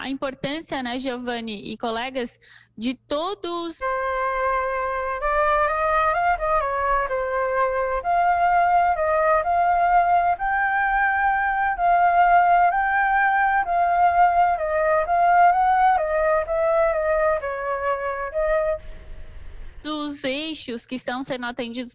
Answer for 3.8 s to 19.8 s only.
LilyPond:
\new Staff \with { instrumentName = "flute" } { \time 4/4 \tempo 4 = 128 c''2. d''4 | dis''4 f''8 dis''8 cis''4 c''4~ | c''4 f''2 dis''4 | f''2 g''2~ |
g''4 f''2 g''4~ | g''4 f''2 dis''4 | f''4 fis''4 dis''4 e''4 | dis''4 cis''2 dis''4 | }